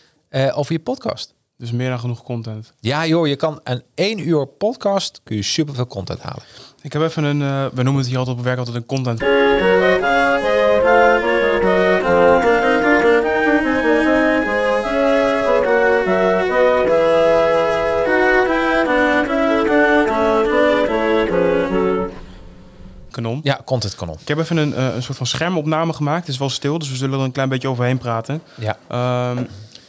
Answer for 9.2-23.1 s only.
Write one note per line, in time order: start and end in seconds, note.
9.20 9.59 C#4
9.20 9.58 F4
9.20 9.61 G#4
9.20 9.80 C#5
9.59 9.99 F#3
9.59 9.99 F#4
9.59 9.80 A#4
9.80 10.00 C5
9.80 10.00 D#5
9.99 10.40 C#3
9.99 10.80 G#4
9.99 10.40 C#5
9.99 10.40 F5
10.40 10.81 G#3
10.40 11.20 C5
10.40 10.83 D#5
10.81 11.21 A3
10.81 11.61 F4
10.81 11.22 F5
11.20 11.40 A#3
11.20 12.01 A#4
11.20 11.62 C#5
11.40 11.61 G#3
11.61 12.01 F#3
11.61 12.01 F#4
11.61 12.03 D#5
12.01 12.41 F3
12.01 12.41 C4
12.01 12.42 A4
12.01 13.22 F5
12.41 12.60 A#3
12.41 12.62 D4
12.41 13.63 A#4
12.60 12.80 C4
12.60 12.82 D#4
12.82 13.02 D4
12.82 13.02 F4
13.02 13.22 A#3
13.02 13.22 D4
13.22 14.42 D#4
13.22 13.42 D#4
13.22 13.62 G5
13.45 13.63 D4
13.63 13.82 C4
13.63 13.83 C5
13.63 14.82 G#5
13.82 14.02 A#3
13.82 14.03 D5
14.03 14.44 C4
14.03 14.43 D#5
14.42 14.84 G#3
14.42 15.63 G#4
14.42 14.84 C5
14.82 15.44 C#4
14.82 16.05 C#5
14.82 15.63 E5
15.45 15.65 B3
15.63 16.05 A#3
15.63 16.85 F#4
15.63 16.03 F#5
16.05 16.45 F#3
16.05 16.45 A#4
16.05 16.45 E5
16.45 16.84 B3
16.45 19.47 B4
16.45 16.88 D#5
16.84 18.05 E3
16.84 18.05 G#4
16.84 18.08 E5
18.05 18.46 D#4
18.05 18.45 F#4
18.05 18.47 F#5
18.46 18.85 E4
18.46 18.86 E4
18.46 18.86 G5
18.85 19.24 B3
18.85 19.26 D4
18.85 19.26 F#5
19.24 19.64 C#4
19.24 19.66 E4
19.24 19.66 E5
19.47 20.67 A4
19.66 20.08 D4
19.66 20.06 D4
19.66 20.06 F#5
20.06 20.46 A3
20.06 20.45 C#4
20.06 20.46 E5
20.45 20.87 B3
20.45 20.85 D4
20.45 20.88 D5
20.67 20.87 G#4
20.86 21.27 A3
20.86 21.27 E4
20.86 21.27 A4
20.86 21.28 C#5
21.27 21.69 F3
21.27 22.10 C#4
21.27 21.67 G#4
21.27 21.69 B4
21.67 22.09 F#3
21.67 22.07 F#4
21.67 22.10 A4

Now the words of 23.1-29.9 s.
kanon. Ja, content kanon. Ik heb even een, eh, een soort van schermopname gemaakt. Het is wel stil, dus we zullen er een klein beetje overheen praten. Ja. Ehm,